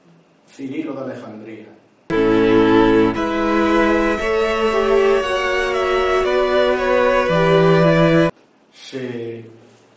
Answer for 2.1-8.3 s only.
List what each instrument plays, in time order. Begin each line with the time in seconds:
2.10 cello A2, viola C#4, violin E4 A4
3.14 cello G#3, viola E4, violin B4 E5
4.19 cello A3, viola A4, violin C#5
4.72 viola G4
5.21 cello A#3, viola F#4, violin F#5
5.73 violin E5
6.24 cello B3, violin B4 D5
6.77 violin C#5
7.28 cello E3, viola G4, violin D5
7.83 viola E4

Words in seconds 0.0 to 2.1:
Cirilo de Alejandría.